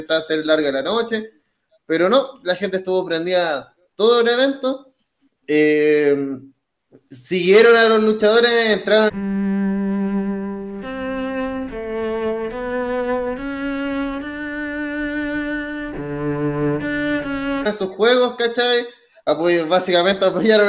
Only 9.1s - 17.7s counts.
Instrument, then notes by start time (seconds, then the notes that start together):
cello
9.12 G3
10.82 C4
11.70 A3
12.51 B3
13.37 C#4
14.21 D4
15.96 D3
16.80 D4
17.23 C#4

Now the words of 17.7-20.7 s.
en sus juegos, ¿cachai? Apoy- básicamente apoyaron